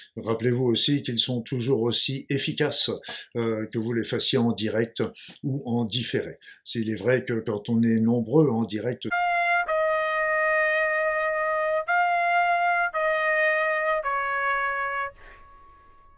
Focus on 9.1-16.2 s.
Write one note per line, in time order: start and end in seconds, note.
9.10 9.65 F5
9.67 11.87 D#5
11.87 12.93 F5
12.93 14.03 D#5
14.03 15.13 C#5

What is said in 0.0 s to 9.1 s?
rappelez-vous aussi qu'ils sont toujours aussi efficaces que vous les fassiez en direct ou en différé. S'il est vrai que quand on est nombreux en direct,